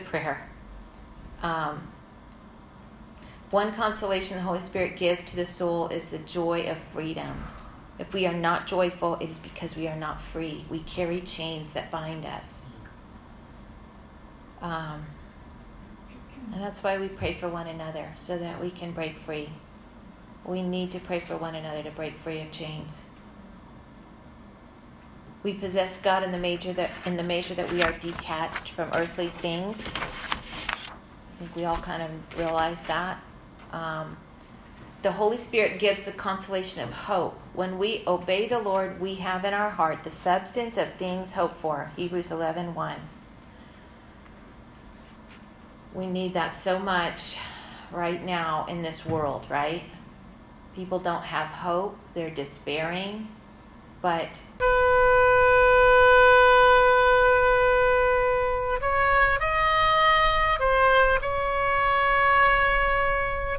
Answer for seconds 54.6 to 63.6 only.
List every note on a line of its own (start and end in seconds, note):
54.60 58.80 B4
58.81 59.39 C#5
59.39 60.59 D#5
60.59 61.19 C5
61.21 63.59 C#5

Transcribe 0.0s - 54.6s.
prayer. Um, one consolation the Holy Spirit gives to the soul is the joy of freedom. If we are not joyful, it is because we are not free. We carry chains that bind us. Um, and that's why we pray for one another, so that we can break free. We need to pray for one another to break free of chains. We possess God in the measure that in the measure that we are detached from earthly things. I think we all kind of realize that. Um, the Holy Spirit gives the consolation of hope. When we obey the Lord, we have in our heart the substance of things hoped for. Hebrews 11 1. We need that so much right now in this world, right? People don't have hope, they're despairing, but